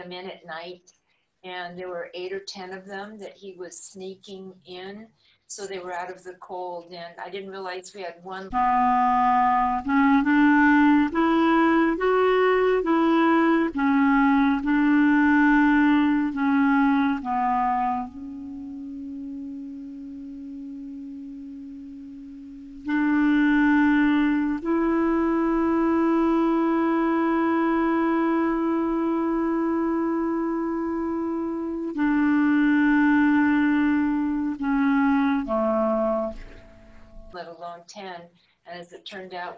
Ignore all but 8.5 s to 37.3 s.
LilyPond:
\new Staff \with { instrumentName = "clarinet" } { \time 4/4 \tempo 4 = 69 b4. cis'8 d'4 e'4 | fis'4 e'4 cis'4 d'4~ | d'4 cis'4 b4 cis'4~ | cis'1~ |
cis'8 d'2 e'4.~ | e'1~ | e'2. d'4~ | d'2 cis'4 a4 | }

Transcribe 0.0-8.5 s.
them in at night, and there were eight or ten of them that he was sneaking in. So they were out of the cold, and I didn't realize we had one,